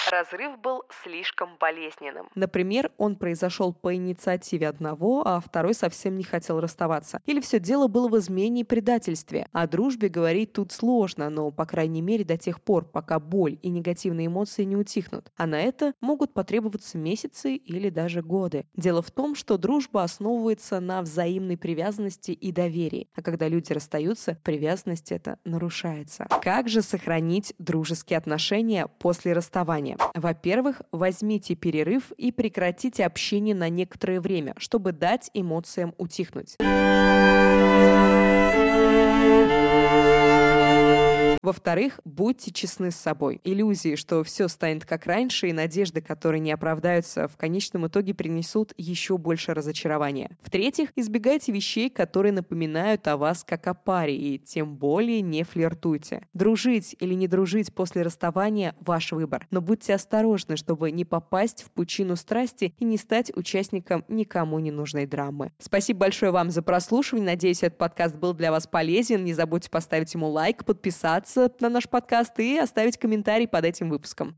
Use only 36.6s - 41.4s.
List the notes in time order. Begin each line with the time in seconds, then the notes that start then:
36.60 G3 D4 B4 G5
37.58 E5
38.51 A3 C#4 A4
39.45 D3 D4 F5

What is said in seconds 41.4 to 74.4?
Во-вторых, будьте честны с собой. Иллюзии, что все станет как раньше, и надежды, которые не оправдаются, в конечном итоге принесут еще больше разочарования. В-третьих, избегайте вещей, которые напоминают о вас как о паре, и тем более не флиртуйте. Дружить или не дружить после расставания– ваш выбор, но будьте осторожны, чтобы не попасть в пучину страсти и не стать участником никому не нужной драмы. Спасибо большое вам за прослушивание. Надеюсь, этот подкаст был для вас полезен. Не забудьте поставить ему лайк, подписаться на наш подкаст и оставить комментарий под этим выпуском.